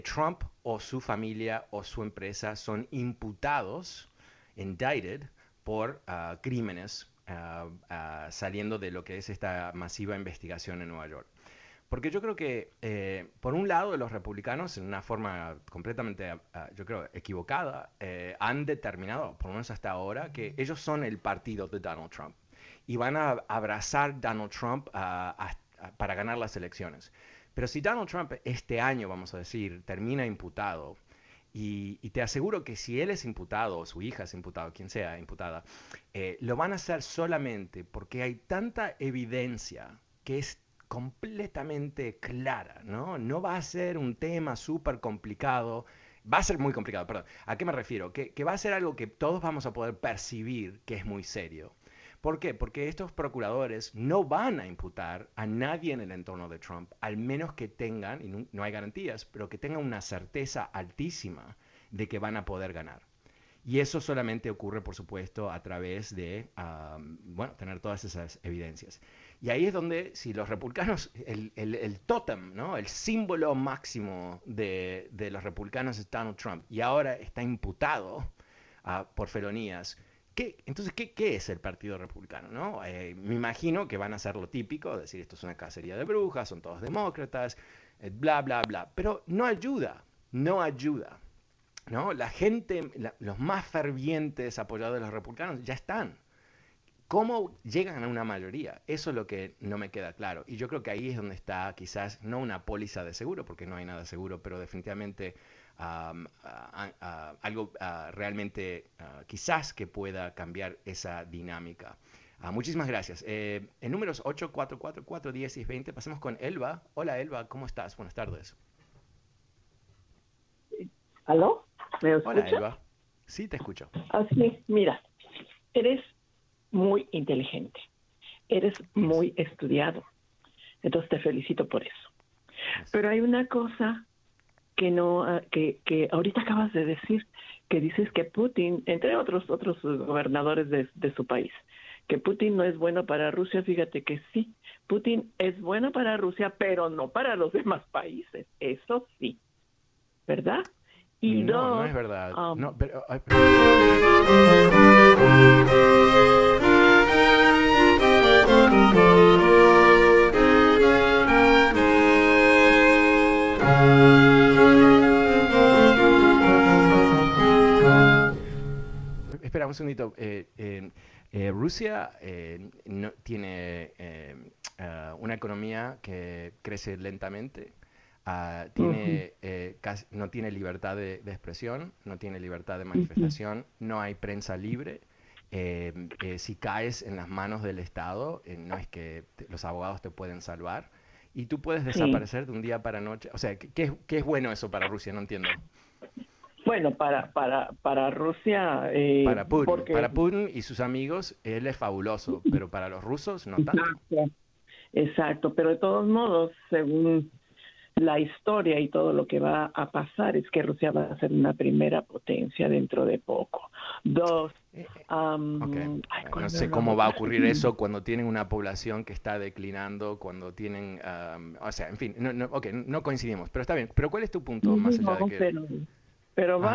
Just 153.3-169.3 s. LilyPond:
<<
  \new Staff \with { instrumentName = "oboe" } { \time 4/4 \tempo 4 = 128 c''4. d''8 dis''4 d''4 | c''4 dis''2 f''4 | g''4 ais''4 g''4 f''8 dis''8 | d''8 dis''8 d''2 dis''4 |
f''4 g''4 gis''2~ | gis''2 f''2~ | f''8 dis''8 f''2.~ | f''4 dis''2 f''4 | }
  \new Staff \with { instrumentName = "violin" } { \time 4/4 g'4 gis'4 c''4 b'4 | g'4 c''2 ais'4~ | ais'2 dis''8 d''8 c''8 ais'8 | a'4 ais'2 gis'4~ |
gis'4 ais'4 c''2~ | c''2 gis'2~ | gis'2 c''4 f'4 | ais'2 gis'2 | }
  \new Staff \with { instrumentName = "clarinet" } { \time 4/4 dis'4. f'8 g'8 gis'8 d'8 g'8 | dis'4 g'4 gis'4 f'4 | dis'4. f'8 g'4 c'4 | f'2. dis'4 |
cis'2 dis'2~ | dis'2 cis'2~ | cis'2 c'4 cis'4~ | cis'2 c'4 gis4 | }
  \new Staff \with { instrumentName = "double bass" } { \time 4/4 c'8 ais8 gis4 g8 f8 g4 | c4 c'2 d'4 | dis'4. d'8 c'8 ais8 a8 g8 | f4 ais2 c'4 |
cis'4 ais4 gis2~ | gis2 cis2 | cis'4. c'8 ais8 a8 ais8 gis8 | fis8 f8 fis8 dis8 gis4 cis4 | }
>>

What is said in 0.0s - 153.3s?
Trump o su familia o su empresa son imputados, indicted, por ah, crímenes ah, ah, saliendo de lo que es esta masiva investigación en Nueva York. Porque yo creo que, eh, por un lado, los republicanos, en una forma completamente, ah, yo creo, equivocada, eh, han determinado, por lo menos hasta ahora, que ellos son el partido de Donald Trump y van a abrazar Donald Trump ah, para ganar las elecciones. Pero si Donald Trump este año, vamos a decir, termina imputado, y, te aseguro que si él es imputado, o su hija es imputado, quien sea imputada, eh, lo van a hacer solamente porque hay tanta evidencia que es completamente clara, ¿no? No va a ser un tema súper complicado, va a ser muy complicado, perdón. ¿A qué me refiero? Que, va a ser algo que todos vamos a poder percibir que es muy serio. ¿Por qué? Porque estos procuradores no van a imputar a nadie en el entorno de Trump, al menos que tengan, y no, hay garantías, pero que tengan una certeza altísima de que van a poder ganar. Y eso solamente ocurre, por supuesto, a través de, bueno, tener todas esas evidencias. Y ahí es donde, si los republicanos, el, el, tótem, ¿no? el símbolo máximo de, los republicanos es Donald Trump, y ahora está imputado por felonías, ¿qué, entonces, ¿qué, ¿qué, es el Partido Republicano? ¿no? Eh, me imagino que van a hacer lo típico, decir esto es una cacería de brujas, son todos demócratas, eh, bla, bla, bla, pero no ayuda, no ayuda. ¿no? La gente, los más fervientes apoyadores de los republicanos ya están. ¿Cómo llegan a una mayoría? Eso es lo que no me queda claro. Y yo creo que ahí es donde está quizás no una póliza de seguro, porque no hay nada seguro, pero definitivamente algo realmente quizás que pueda cambiar esa dinámica. Ah, muchísimas gracias. Eh, en números 8, 4, 4, 4, 10 y 20 pasemos con Elba. Hola Elba, ¿cómo estás? Buenas tardes. ¿Aló? ¿Me Hola Elba. Sí, te escucho. Así, mira, eres muy inteligente, eres muy estudiado. Entonces te felicito por eso. Pero hay una cosa que no ah, que, que ahorita acabas de decir que dices que Putin entre otros otros gobernadores de, de, su país que Putin no es bueno para Rusia. Fíjate que sí Putin es bueno para Rusia pero no para los demás países. Eso sí. Verdad y no no es verdad um, no pero ah,